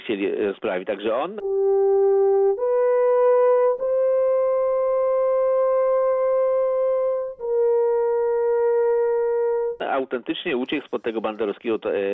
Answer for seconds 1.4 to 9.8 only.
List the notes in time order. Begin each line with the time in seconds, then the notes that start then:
1.40 G4
2.57 B4
3.78 C5
7.39 A#4